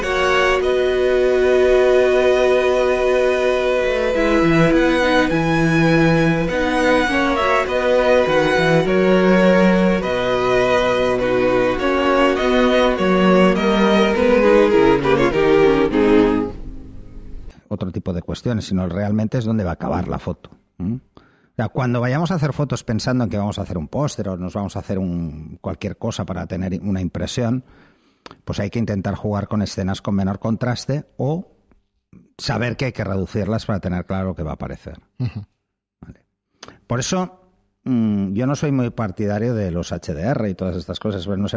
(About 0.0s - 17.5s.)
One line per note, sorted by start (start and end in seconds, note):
0.00 0.59 A#3
0.00 4.13 F#4
0.00 0.62 C#5
0.00 0.59 F#5
0.59 3.83 B3
0.59 7.10 B4
0.59 4.13 D#5
3.85 4.14 A3
4.13 4.42 G#3
4.13 5.02 E4
4.13 4.72 E5
4.42 4.71 E3
4.71 5.30 B3
4.71 5.29 F#5
5.02 5.30 D#4
5.29 6.48 E3
5.29 6.48 E4
5.29 6.47 G#5
6.48 7.06 B3
6.48 7.08 D#4
6.48 7.35 F#5
7.06 7.65 A#3
7.06 7.37 C#4
7.06 7.66 C#5
7.35 11.21 F#4
7.35 7.65 E5
7.66 8.25 B3
7.66 8.83 B4
7.66 8.27 D#5
8.26 8.56 D#3
8.26 8.87 F#5
8.57 8.84 E3
8.84 10.02 F#3
8.84 10.01 A#4
8.84 10.02 C#5
10.01 11.78 B2
10.01 11.18 B4
10.01 11.18 D#5
11.18 11.80 D#4
11.18 13.54 F#4
11.18 11.77 B4
11.78 12.36 A#3
11.78 12.39 C#4
11.78 12.35 C#5
12.35 12.96 B3
12.35 12.98 B3
12.35 12.94 D#5
12.96 13.55 F#3
12.96 14.14 A#3
12.96 13.55 C#5
13.55 14.14 G3
13.55 14.41 A#4
13.55 14.14 D#5
14.14 14.74 G#3
14.14 14.43 B3
14.14 14.69 B4
14.41 14.71 D#4
14.41 15.00 G#4
14.69 15.31 C#3
14.69 15.00 E4
14.69 14.99 A#4
15.02 15.32 A#3
15.02 15.18 G4
15.02 15.17 B4
15.17 15.33 F4
15.17 15.31 C#5
15.31 15.89 D#3
15.31 15.61 D#4
15.31 15.91 G4
15.31 15.89 A#4
15.63 15.90 C#4
15.89 16.48 G#2
15.89 16.48 C4
15.89 16.49 D#4
15.89 16.51 G#4